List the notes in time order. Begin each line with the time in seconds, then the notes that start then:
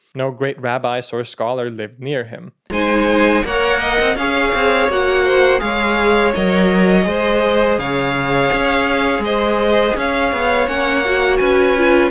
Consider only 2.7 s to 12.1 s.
2.70 G#3 D#4 C5 G#5
3.44 A#3 A#4 C#5 F#5
3.79 D#5
4.00 C4
4.15 C#4 G#4 C#5 F5
4.54 C4
4.88 A#3 F#4 F#5
5.24 C5
5.58 G#3 G#4 C#5 F5
6.34 F#3 A#4 D#5
7.02 G#3 G#4 C5
7.78 C#3 C#5 F5
8.53 C#4
9.18 G#3 D#5
9.24 C5
9.96 C#4 C#5 F5
10.32 B3
10.67 A#3 C#4 F#5
11.05 F#4
11.37 C#4 B4 G#5
11.77 F4